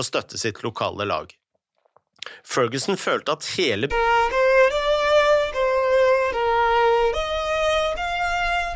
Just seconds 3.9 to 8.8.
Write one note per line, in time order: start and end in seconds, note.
3.90 4.29 A#4
4.31 4.70 C5
4.70 5.51 D5
5.53 6.32 C5
6.32 7.13 A#4
7.13 7.94 D#5
7.97 8.76 F5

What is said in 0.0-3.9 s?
å støtte sitt lokale lag. Ferguson følte at hele